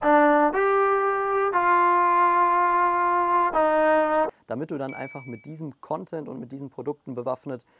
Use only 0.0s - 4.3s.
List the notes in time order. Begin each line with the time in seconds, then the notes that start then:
0.03 D4
0.53 G4
1.52 F4
3.53 D#4